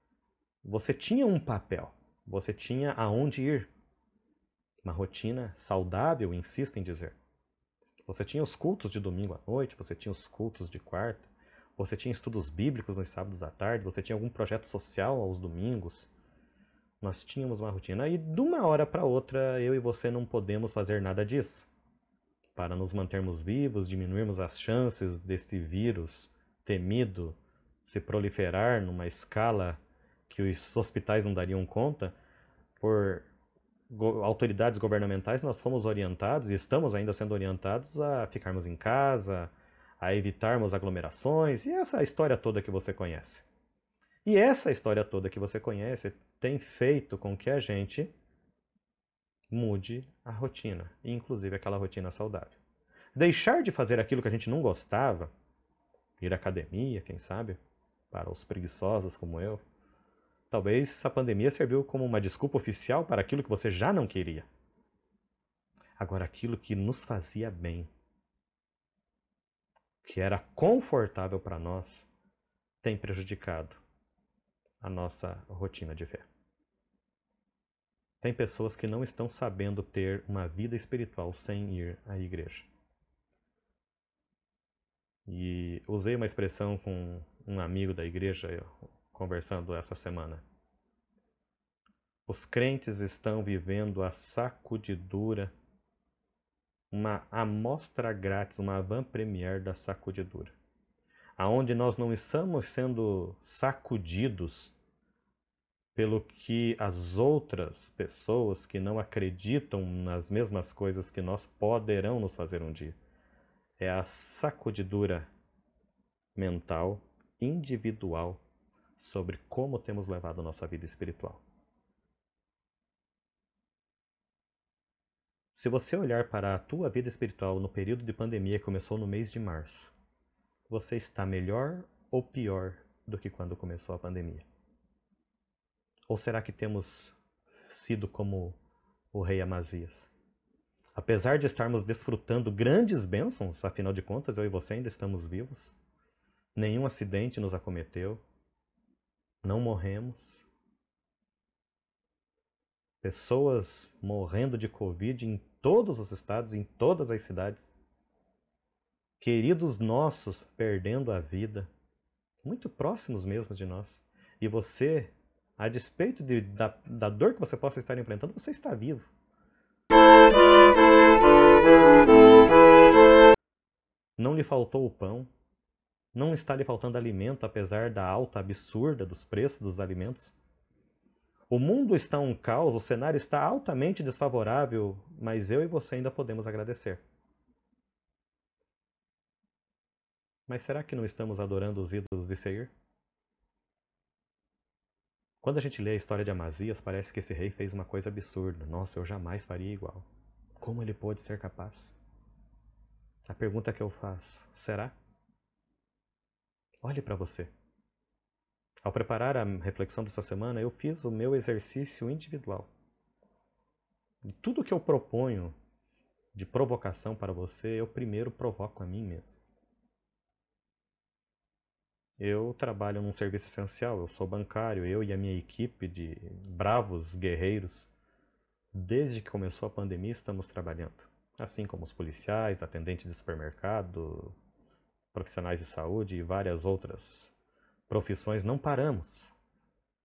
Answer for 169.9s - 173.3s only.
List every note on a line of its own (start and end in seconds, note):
169.90 170.30 A3
169.90 170.30 E4
169.90 170.32 A4
169.90 170.30 C5
170.30 170.74 G#3
170.30 170.74 F4
170.30 170.75 B4
170.30 170.73 D5
170.74 171.19 A3
170.74 171.17 E4
170.74 171.61 A4
170.74 171.18 C5
171.19 171.61 D3
171.19 171.62 F4
171.19 172.06 B4
171.61 172.05 E3
171.61 171.83 E4
171.61 172.05 G#4
171.83 172.05 D4
172.05 172.47 A2
172.05 172.48 C4
172.05 172.49 E4
172.05 172.48 A4
172.47 172.90 E3
172.47 173.34 E4
172.47 172.92 G#4
172.47 172.91 B4
172.92 173.34 A3
172.92 173.34 A4
172.92 173.34 C5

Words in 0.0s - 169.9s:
você tinha um papel, você tinha aonde ir. Uma rotina saudável, insisto em dizer. Você tinha os cultos de domingo à noite, você tinha os cultos de quarta, você tinha estudos bíblicos nos sábados à tarde, você tinha algum projeto social aos domingos. Nós tínhamos uma rotina e de uma hora para outra eu e você não podemos fazer nada disso para nos mantermos vivos, diminuirmos as chances desse vírus temido se proliferar numa escala que os hospitais não dariam conta, por autoridades governamentais, nós fomos orientados e estamos ainda sendo orientados a ficarmos em casa, a evitarmos aglomerações e essa história toda que você conhece. E essa história toda que você conhece tem feito com que a gente mude a rotina, inclusive aquela rotina saudável. Deixar de fazer aquilo que a gente não gostava, ir à academia, quem sabe, para os preguiçosos como eu. Talvez a pandemia serviu como uma desculpa oficial para aquilo que você já não queria. Agora, aquilo que nos fazia bem, que era confortável para nós, tem prejudicado a nossa rotina de fé. Tem pessoas que não estão sabendo ter uma vida espiritual sem ir à igreja. E usei uma expressão com um amigo da igreja conversando essa semana. Os crentes estão vivendo a sacudidura, uma amostra grátis, uma van premier da sacudidura, aonde nós não estamos sendo sacudidos pelo que as outras pessoas que não acreditam nas mesmas coisas que nós poderão nos fazer um dia. É a sacudidura mental, individual, sobre como temos levado nossa vida espiritual. Se você olhar para a tua vida espiritual no período de pandemia que começou no mês de março, você está melhor ou pior do que quando começou a pandemia? Ou será que temos sido como o rei Amazias? Apesar de estarmos desfrutando grandes bênçãos, afinal de contas, eu e você ainda estamos vivos, nenhum acidente nos acometeu, não morremos. Pessoas morrendo de Covid em todos os estados, em todas as cidades. Queridos nossos perdendo a vida, muito próximos mesmo de nós. E você a despeito de, da, da dor que você possa estar enfrentando, você está vivo.